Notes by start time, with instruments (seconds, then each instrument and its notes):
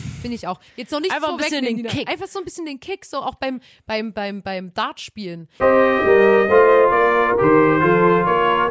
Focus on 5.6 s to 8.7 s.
5.60 tuba C4, trombone G4, horn C5, trumpet D#5
6.05 tuba G3, horn A#4
6.48 tuba A3, trombone F4, horn C5
6.90 tuba A#3, horn A#4, trumpet D5
7.38 tuba D#3, trombone G4, trumpet C5
7.81 tuba F3, trombone F4, horn A4
8.25 tuba A#3, horn A#4, trumpet C#5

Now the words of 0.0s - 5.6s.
Finde ich auch. Jetzt noch nicht Einfach ein bisschen den. Kick. Einfach so ein bisschen den Kick, so auch beim, beim, beim, beim Dartspielen.